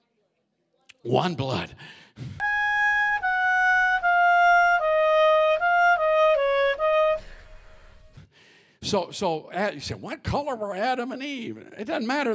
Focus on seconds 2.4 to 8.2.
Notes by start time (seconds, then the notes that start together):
2.40 G#5
3.21 F#5
4.01 F5
4.79 D#5
5.59 F5
5.97 D#5
6.35 C#5
6.77 D#5